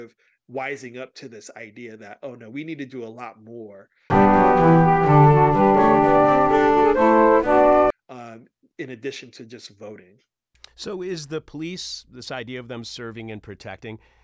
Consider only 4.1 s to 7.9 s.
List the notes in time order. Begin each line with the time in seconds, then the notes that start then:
4.10 G3 B3 D4 G4
4.35 F#3
4.58 E3 E4
4.82 G4
5.04 D3 D4 A4
5.30 F#4
5.52 G3 G4 B4
5.74 A3 C#5
6.01 B3 D5
6.25 C4
6.49 D4 A4
6.74 F#4
6.82 G#4
6.94 A3 E4 A4 C5
7.41 B3 D4 F#4 D5